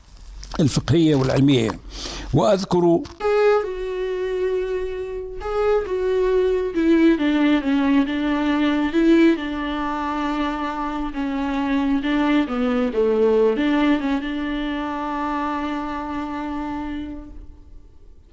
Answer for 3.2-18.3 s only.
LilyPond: \new Staff \with { instrumentName = "viola" } { \time 4/4 \tempo 4 = 136 gis'4 fis'2.~ | fis'4 gis'4 fis'2 | e'4 d'4 cis'4 d'4~ | d'4 e'4 d'2~ |
d'2 cis'2 | d'4 b4 a4. d'8~ | d'8 cis'8 d'2.~ | d'1 | }